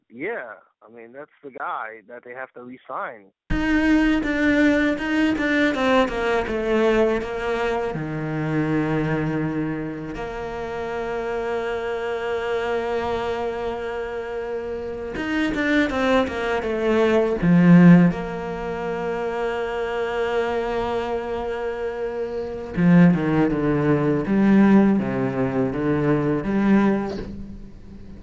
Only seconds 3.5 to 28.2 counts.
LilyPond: \new Staff \with { instrumentName = "cello" } { \time 4/4 \tempo 4 = 81 dis'4 d'4 dis'8 d'8 c'8 ais8 | a4 ais4 dis2~ | dis4 ais2.~ | ais2.~ ais8. dis'16~ |
dis'16 d'8 c'8 ais8 a4 f4 ais16~ | ais1~ | ais2 f8 dis8 d4 | g4 c4 d4 g4 | }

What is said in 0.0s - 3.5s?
Yeah, I mean that's the guy that they have to re-sign.